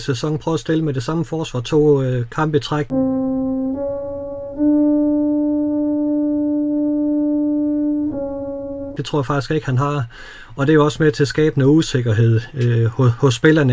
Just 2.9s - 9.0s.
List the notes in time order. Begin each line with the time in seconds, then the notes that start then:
2.90 C4
3.73 C#4
4.56 D4
8.11 C#4